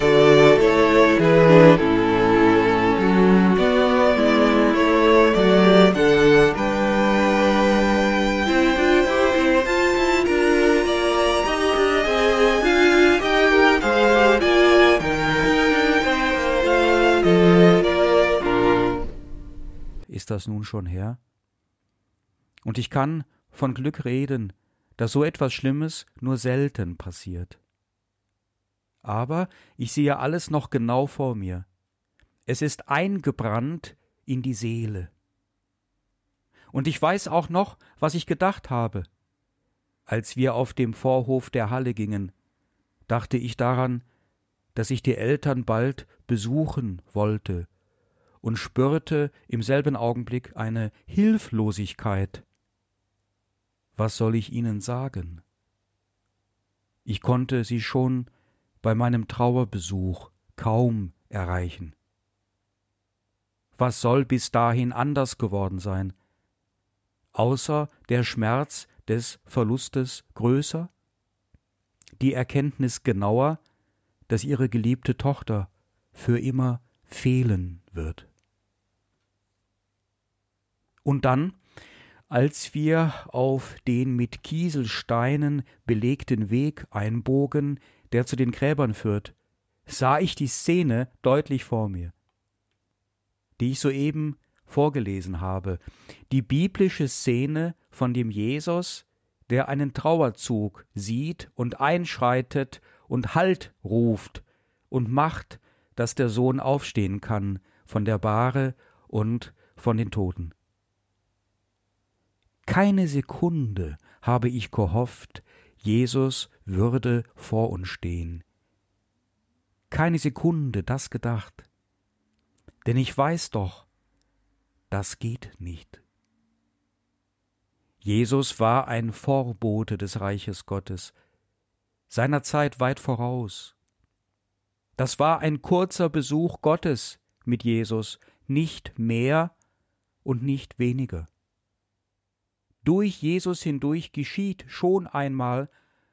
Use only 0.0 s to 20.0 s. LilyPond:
<<
  \new Staff \with { instrumentName = "violin" } { \time 4/4 \tempo 4 = 101 d''4 cis''4 b'4 a'4~ | a'2 d''2 | cis''4 d''4 fis''4 g''4~ | g''1~ |
g''16 a''4 ais''2~ ais''8.~ | ais''16 gis''2 g''4 f''8.~ | f''16 gis''4 g''2~ g''8. | f''4 dis''4 d''4 ais'4 | }
  \new Staff \with { instrumentName = "violin" } { \time 4/4 a'2 gis'4 e'4~ | e'4 fis'2 e'4~ | e'4 fis'8 g'8 a'4 b'4~ | b'2~ b'16 c''4.~ c''16~ |
c''4~ c''16 ais'4 d''4 dis''8.~ | dis''4~ dis''16 f''4 dis''8 ais'8 c''8.~ | c''16 d''4 ais'4.~ ais'16 c''4~ | c''4 a'4 ais'4 f'4 | }
  \new Staff \with { instrumentName = "viola" } { \time 4/4 fis'4 e'4. d'8 cis'4~ | cis'2 b2 | a2 d'2~ | d'2~ d'16 e'8 f'8 g'8 e'16~ |
e'16 f'2. g'8.~ | g'16 gis'4 f'4 g'4 gis'8 g'16~ | g'16 f'4 dis'2~ dis'8. | f'2. d'4 | }
  \new Staff \with { instrumentName = "cello" } { \time 4/4 d4 a4 e4 a,4~ | a,4 fis4 b4 gis4 | a4 fis4 d4 g4~ | g2~ g16 c'8 d'8 e'8 c'16~ |
c'16 f'8 e'8 d'4 ais4 dis'8 d'16~ | d'16 c'4 d'4 dis'4 gis8.~ | gis16 ais4 dis8. dis'8 d'8 c'8 ais8 | a4 f4 ais4 ais,4 | }
>>